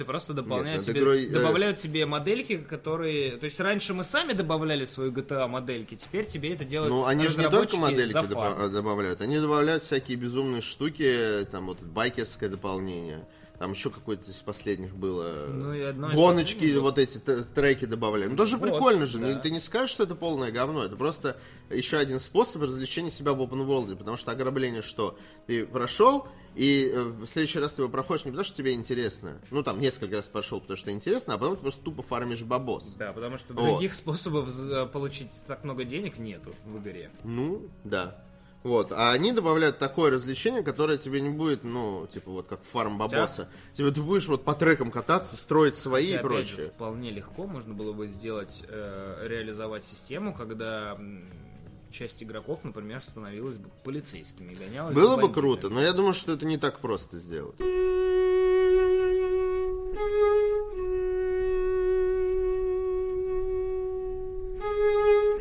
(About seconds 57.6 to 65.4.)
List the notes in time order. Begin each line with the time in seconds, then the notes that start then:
57.60 F#4
59.96 G#4
60.72 F#4
64.60 G#4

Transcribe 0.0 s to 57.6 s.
просто дополняют, над тебе, игрой, э, добавляют тебе модельки, которые... То есть раньше мы сами добавляли в свою GTA модельки, теперь тебе это делают Ну, они же не только модельки добав- добавляют, они добавляют всякие безумные штуки, там вот байкерское дополнение, там еще какое-то из последних было. Ну, и одно Гоночки, вот эти треки добавляют. Ну, тоже Вот, прикольно же, да. ну, ты не скажешь, что это полное говно, это просто еще один способ развлечения себя в open world, потому что ограбление что? Ты прошел, и э, в следующий раз ты его проходишь не потому, что тебе интересно, ну, там, несколько раз прошел, потому что интересно, а потом ты просто тупо фармишь бабос. Да, потому что Вот. других способов получить так много денег нету в игре. Ну, да. Вот, а они добавляют такое развлечение, которое тебе не будет, ну, типа вот как фарм бабоса. Тебе ты будешь вот по трекам кататься, строить свои Хотя, и опять же, прочее. вполне легко можно было бы сделать, э, реализовать систему, когда часть игроков, например, становилась бы полицейскими и гонялась Было бы круто, но я думаю, что это не так просто сделать.